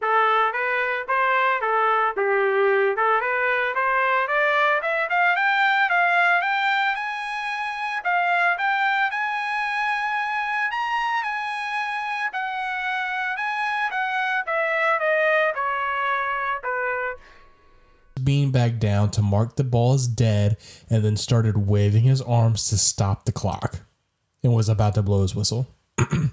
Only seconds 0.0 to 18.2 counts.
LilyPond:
\new Staff \with { instrumentName = "trumpet" } { \time 4/4 \tempo 4 = 112 a'4 b'4 c''4 a'4 | g'4. a'8 b'4 c''4 | d''4 e''8 f''8 g''4 f''4 | g''4 gis''2 f''4 |
g''4 gis''2. | ais''4 gis''2 fis''4~ | fis''4 gis''4 fis''4 e''4 | dis''4 cis''2 b'4 | }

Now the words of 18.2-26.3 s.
beanbag down to mark the ball as dead and then started waving his arms to stop the clock and was about to blow his whistle.